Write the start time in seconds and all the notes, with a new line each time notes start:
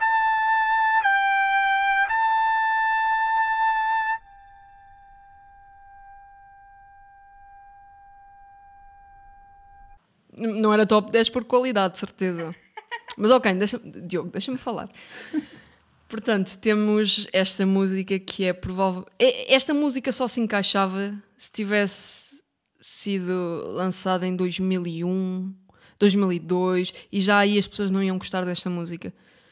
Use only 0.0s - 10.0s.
0.00 A5
1.02 G5
2.08 A5
4.19 G5